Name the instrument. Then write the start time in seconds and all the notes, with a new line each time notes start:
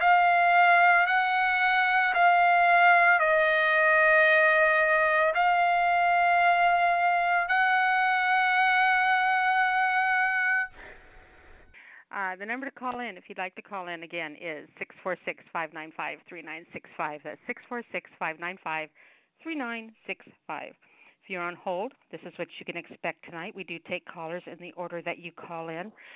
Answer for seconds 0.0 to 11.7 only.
trumpet
0.00 F5
1.06 F#5
2.14 F5
3.19 D#5
5.34 F5
7.48 F#5